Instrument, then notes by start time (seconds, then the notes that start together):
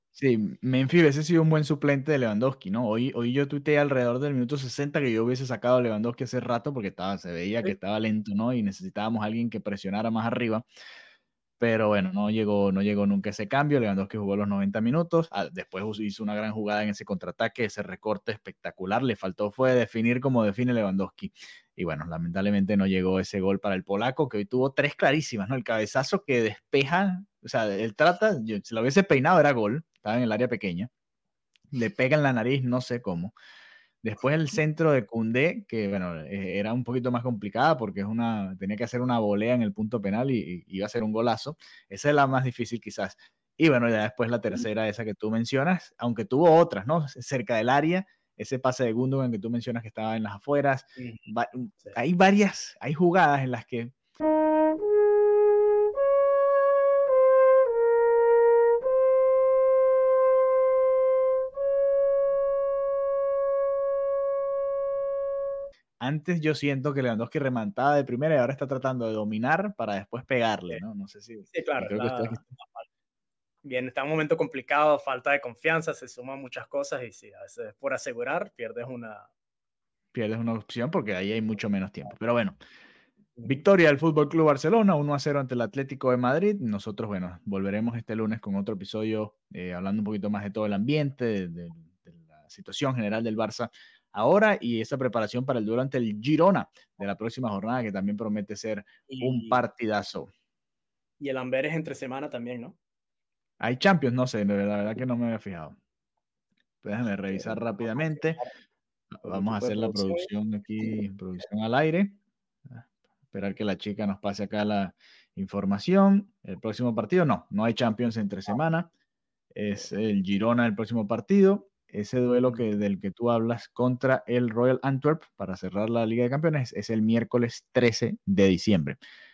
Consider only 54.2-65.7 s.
horn
54.20 D#4
54.78 G#4
55.94 C#5
57.08 C5
57.66 A#4
58.82 C5
61.53 C#5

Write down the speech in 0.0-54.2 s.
Sí, Memphis hubiese sido un buen suplente de Lewandowski, ¿no? Hoy, hoy yo tuiteé alrededor del minuto 60 que yo hubiese sacado a Lewandowski hace rato porque estaba, se veía que estaba lento, ¿no? Y necesitábamos a alguien que presionara más arriba pero bueno, no llegó, no llegó nunca ese cambio. Lewandowski jugó los 90 minutos, ah, después hizo una gran jugada en ese contraataque, ese recorte espectacular. Le faltó fue definir como define Lewandowski. Y bueno, lamentablemente no llegó ese gol para el polaco, que hoy tuvo tres clarísimas, ¿no? El cabezazo que despeja, o sea, él trata, si lo hubiese peinado era gol, estaba en el área pequeña. Le pega en la nariz, no sé cómo. Después el centro de Cundé, que bueno, eh, era un poquito más complicada porque es una, tenía que hacer una volea en el punto penal y, iba a ser un golazo. Esa es la más difícil quizás. Y bueno, ya después la tercera, esa que tú mencionas, aunque tuvo otras, ¿no? Cerca del área, ese pase de Gundogan que tú mencionas que estaba en las afueras. Hay varias, hay jugadas en las que